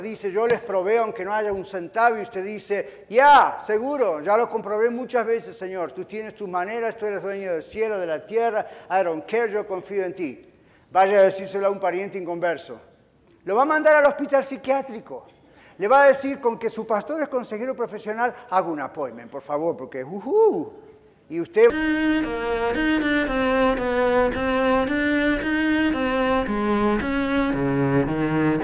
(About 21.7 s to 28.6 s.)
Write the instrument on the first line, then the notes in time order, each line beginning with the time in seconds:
cello
21.70 D#4
22.23 A#3
22.75 D#4
23.01 D4
23.27 C4
23.77 B3
24.34 C4
24.87 D4
25.42 D#4
25.93 C4
26.46 G#3
27.01 C#4
27.53 C#3
28.06 D#3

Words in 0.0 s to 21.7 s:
dice, yo les proveo aunque no haya un centavo y usted dice, ya, seguro, ya lo comprobé muchas veces, Señor, tú tienes tus maneras, tú eres dueño del cielo, de la tierra, I don't care, yo confío en ti. Vaya a decírselo a un pariente inconverso. Lo va a mandar al hospital psiquiátrico le va a decir con que su pastor es consejero profesional, haga un appointment, por favor, porque uh Y usted